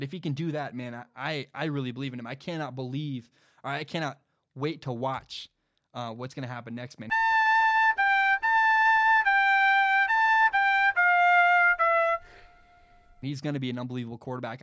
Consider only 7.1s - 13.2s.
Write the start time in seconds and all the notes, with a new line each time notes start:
7.10 A5
7.96 G5
8.41 A5
9.25 G5
10.08 A5
10.52 G5
10.95 F5
11.78 E5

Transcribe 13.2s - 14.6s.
He's going to be an unbelievable quarterback.